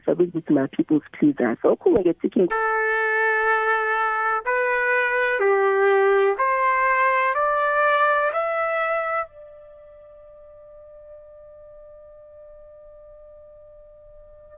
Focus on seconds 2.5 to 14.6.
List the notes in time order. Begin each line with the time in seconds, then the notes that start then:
2.50 A4
4.45 B4
5.39 G4
6.38 C5
7.34 D5
8.32 E5
9.27 D5